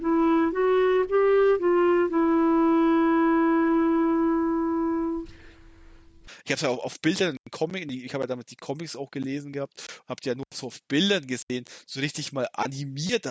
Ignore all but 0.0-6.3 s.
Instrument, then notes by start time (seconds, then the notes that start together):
clarinet
0.00 E4
0.52 F#4
1.09 G4
1.58 F4
2.09 E4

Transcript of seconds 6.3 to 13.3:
Ich habe es ja auch auf Bildern Comic, ich habe ja damit die Comics auch gelesen gehabt, habe die ja nur so auf Bildern gesehen, so richtig mal animiert, da